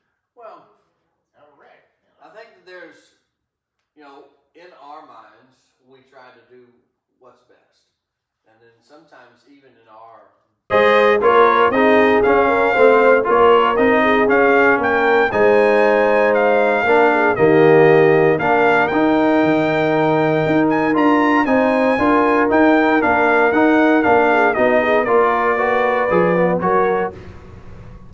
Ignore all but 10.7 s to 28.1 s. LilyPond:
<<
  \new Staff \with { instrumentName = "trumpet" } { \time 4/4 \tempo 4 = 117 dis''4 cis''4 dis''4 f''4~ | f''4 cis''4 dis''4 f''4 | g''4 gis''2 f''4~ | f''4 dis''2 f''4 |
g''2.~ g''8 gis''8 | ais''4 gis''2 g''4 | f''4 fis''4 f''4 dis''4 | d''2. cis''4 | }
  \new Staff \with { instrumentName = "horn" } { \time 4/4 c''4 ais'4 gis'4. ais'8 | c''4 ais'4. gis'4. | ais'4 c''2. | ais'8 gis'8 g'2 ais'4~ |
ais'1~ | ais'4 c''4 ais'2~ | ais'2~ ais'8 gis'8 fis'8 gis'8 | ais'4 b'2 ais'4 | }
  \new Staff \with { instrumentName = "trombone" } { \time 4/4 gis'4 f'4 dis'4 cis'4 | c'4 f'4 dis'4 cis'4~ | cis'4 dis'2. | d'4 ais2 d'4 |
dis'1 | f'4 dis'4 f'4 dis'4 | d'4 dis'4 d'4 dis'4 | f'4 fis'4 gis'8 b8 fis'4 | }
  \new Staff \with { instrumentName = "tuba" } { \time 4/4 gis4 ais4 c'4 cis'4 | a4 ais4 c'4 cis'4 | ais4 gis2. | ais4 dis2 ais4 |
dis'4 dis2 dis'4 | d'4 c'4 d'4 dis'4 | ais4 dis'4 ais4 b4 | ais2 f4 fis4 | }
>>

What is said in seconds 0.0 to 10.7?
Well, have a wreck. You know? I think that there's, you know, in our minds, we try to do what's best. And then sometimes, even in our